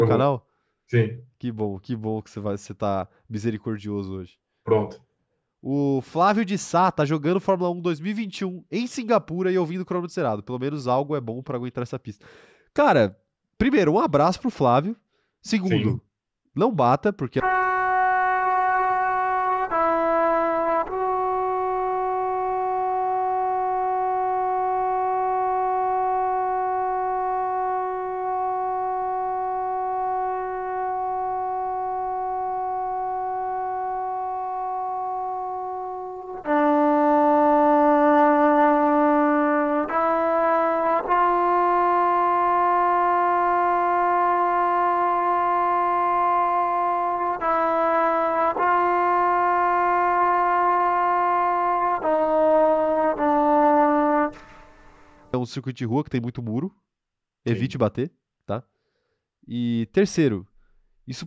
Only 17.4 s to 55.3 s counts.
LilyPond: \new Staff \with { instrumentName = "trombone" } { \time 4/4 \tempo 4 = 52 fis'2 e'4 fis'4~ | fis'1~ | fis'1~ | fis'1~ |
fis'8 d'2. e'8~ | e'8 f'2.~ f'8~ | f'2 e'4 f'4~ | f'2 dis'4 d'4 | }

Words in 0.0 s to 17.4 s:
Eu vou. Sim, Que bom, que bom que você, vai, você tá misericordioso hoje. pronto. O Flávio de Sá tá jogando Fórmula 1 2021 em Singapura e ouvindo o cronômetro zerado. Pelo menos algo é bom pra aguentar essa pista. Cara, primeiro, um abraço pro Flávio. Segundo, Sim. não bata, porque